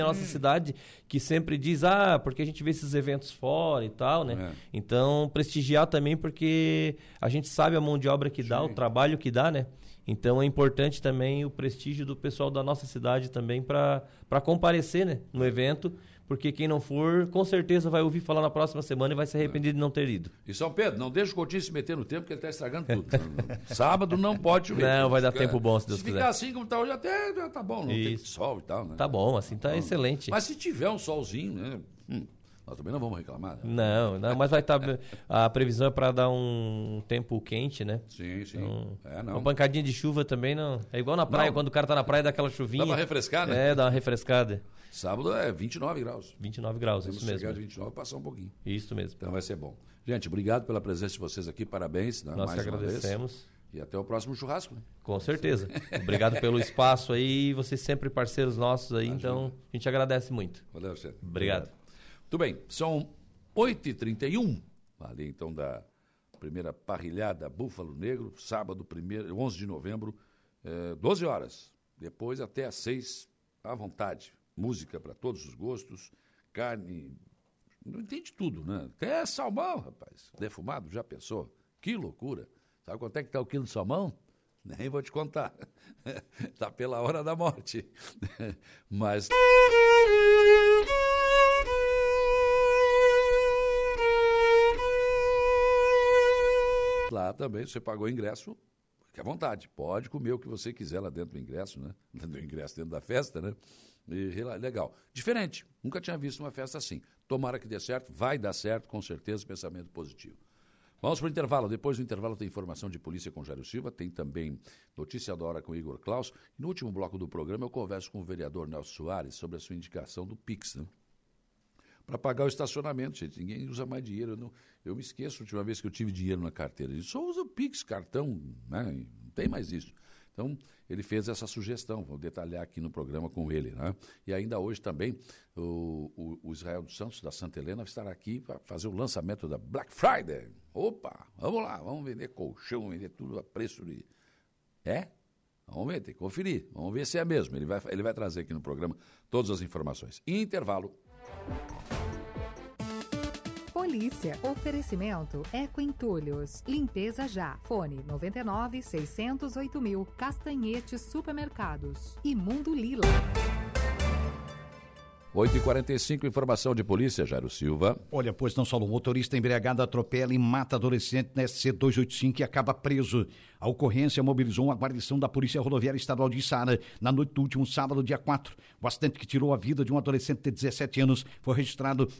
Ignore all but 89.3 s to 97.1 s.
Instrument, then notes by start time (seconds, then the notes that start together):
violin
89.30 B4
89.69 A#4
90.05 G#4
90.87 C#5
91.65 B4
93.96 A#4
94.77 B4